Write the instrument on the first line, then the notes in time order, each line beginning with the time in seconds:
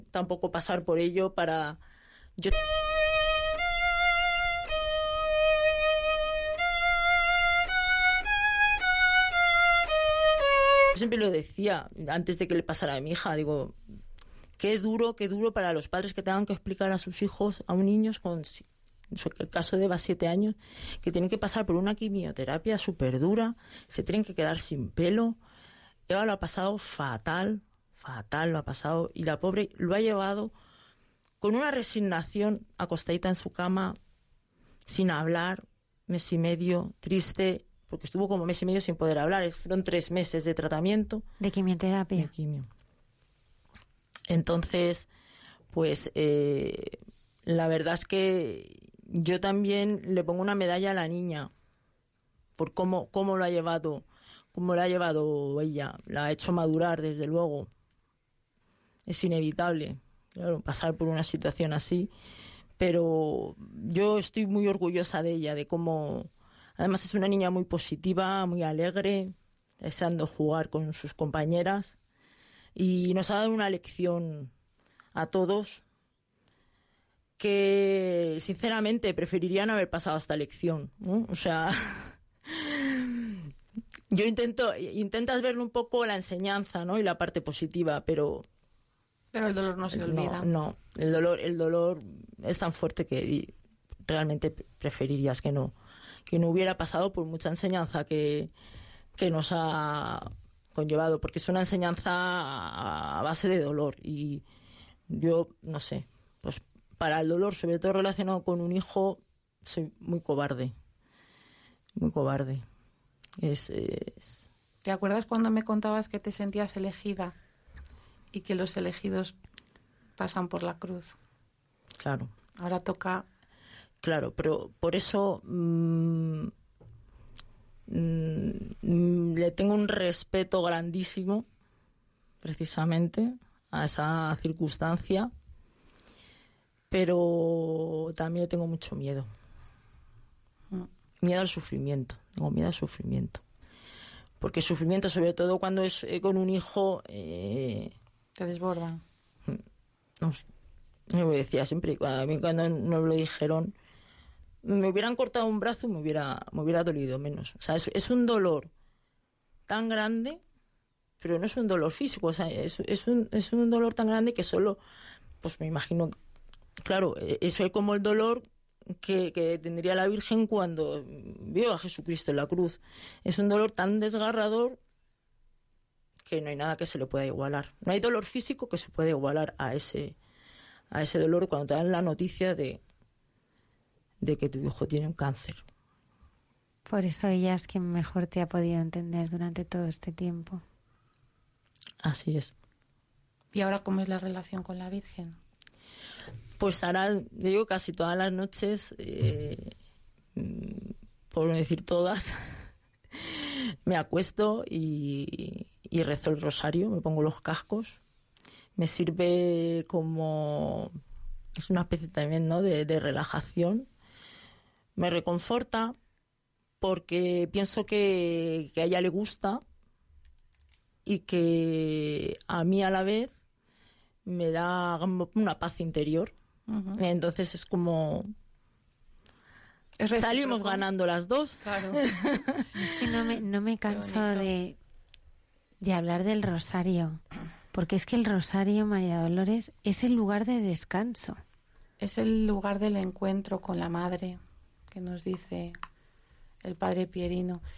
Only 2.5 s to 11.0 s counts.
violin
2.51 D#5
3.57 F5
4.68 D#5
6.57 F5
7.67 F#5
8.24 G#5
8.80 F#5
9.31 F5
9.88 D#5
10.40 C#5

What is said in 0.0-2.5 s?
tampoco pasar por ello para... Yo